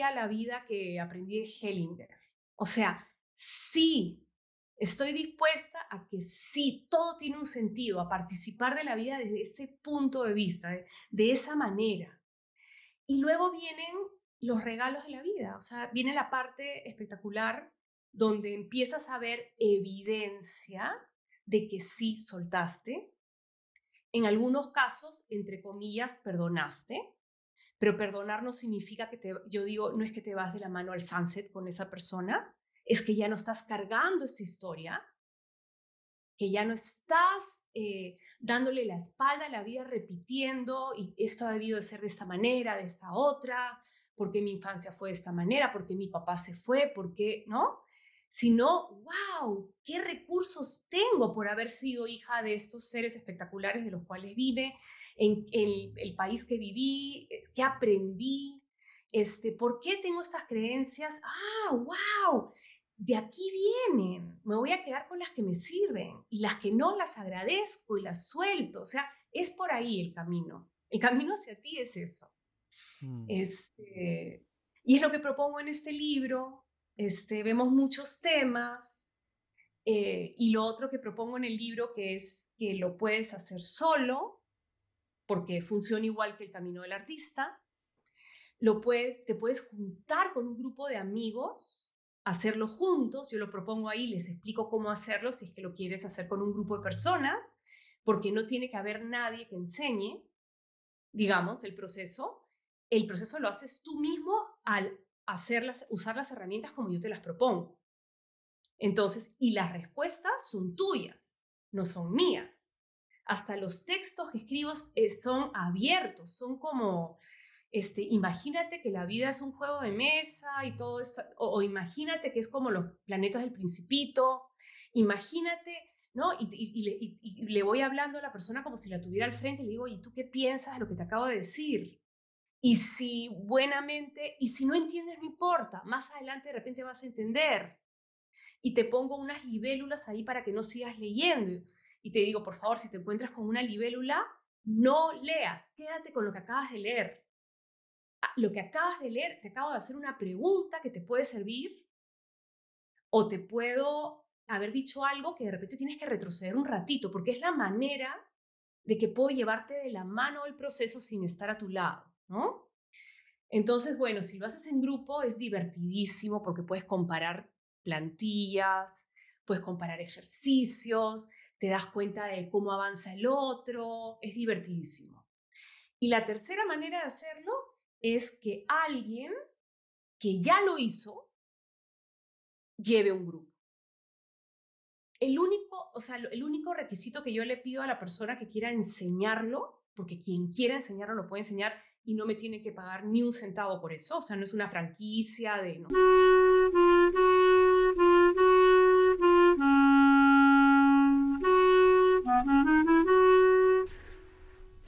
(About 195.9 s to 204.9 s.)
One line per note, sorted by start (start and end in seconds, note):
195.90 196.71 F#4
196.71 197.11 F4
197.12 197.94 F#4
197.95 198.33 F4
198.33 199.15 F#4
199.18 199.56 F4
199.56 201.39 C#4
201.40 202.22 F#4
202.22 202.43 B3
202.43 202.63 C#4
202.63 202.83 D#4
202.84 203.04 E4
203.04 203.85 F#4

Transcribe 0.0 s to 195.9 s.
a la vida que aprendí de Hellinger. O sea, sí, estoy dispuesta a que sí, todo tiene un sentido, a participar de la vida desde ese punto de vista, de, de esa manera. Y luego vienen los regalos de la vida, o sea, viene la parte espectacular donde empiezas a ver evidencia de que sí soltaste. En algunos casos, entre comillas, perdonaste, pero perdonar no significa que te, yo digo, no es que te vas de la mano al sunset con esa persona, es que ya no estás cargando esta historia, que ya no estás eh, dándole la espalda a la vida repitiendo y esto ha debido de ser de esta manera, de esta otra, porque mi infancia fue de esta manera, porque mi papá se fue, porque, ¿no? Sino, wow, qué recursos tengo por haber sido hija de estos seres espectaculares de los cuales vine, en, el país que viví, eh, qué aprendí, este, por qué tengo estas creencias, ah, wow, de aquí vienen, me voy a quedar con las que me sirven y las que no las agradezco y las suelto, o sea, es por ahí el camino, el camino hacia ti es eso. Mm. Este, y es lo que propongo en este libro, este, vemos muchos temas. Eh, y lo otro que propongo en el libro, que es que lo puedes hacer solo, porque funciona igual que el camino del artista. Lo puedes, te puedes juntar con un grupo de amigos, hacerlo juntos. Yo lo propongo ahí, les explico cómo hacerlo si es que lo quieres hacer con un grupo de personas, porque no tiene que haber nadie que enseñe, digamos, el proceso. El proceso lo haces tú mismo al hacerlas, usar las herramientas como yo te las propongo. Entonces, y las respuestas son tuyas, no son mías. Hasta los textos que escribo eh, son abiertos, son como, este, imagínate que la vida es un juego de mesa y todo esto, o, imagínate que es como los planetas del principito, imagínate, ¿no? Y, y, le voy hablando a la persona como si la tuviera al frente y le digo, ¿y tú qué piensas de lo que te acabo de decir? Y si buenamente, y si no entiendes, no importa, más adelante de repente vas a entender. Y te pongo unas libélulas ahí para que no sigas leyendo. Y te digo, por favor, si te encuentras con una libélula, no leas, quédate con lo que acabas de leer. Ah, lo que acabas de leer, te acabo de hacer una pregunta que te puede servir o te puedo haber dicho algo que de repente tienes que retroceder un ratito, porque es la manera de que puedo llevarte de la mano el proceso sin estar a tu lado. Entonces, bueno, si lo haces en grupo es divertidísimo porque puedes comparar plantillas, puedes comparar ejercicios, te das cuenta de cómo avanza el otro, es divertidísimo. Y la tercera manera de hacerlo es que alguien que ya lo hizo lleve un grupo. El único, o sea, el único requisito que yo le pido a la persona que quiera enseñarlo, porque quien quiera enseñarlo lo puede enseñar, y no me tiene que pagar ni un centavo por eso, o sea, no es una franquicia de no